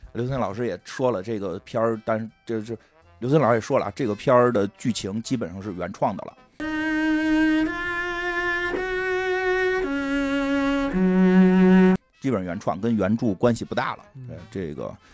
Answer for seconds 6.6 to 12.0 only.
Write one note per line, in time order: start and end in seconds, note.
6.60 7.66 D#4
7.66 8.73 F4
8.76 9.83 F#4
9.83 10.90 C#4
10.92 11.96 F#3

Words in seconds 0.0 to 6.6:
刘慈欣老师也说了，这个片儿，但是这这刘慈欣老师也说了，啊这个片儿的剧情基本上是原创的了，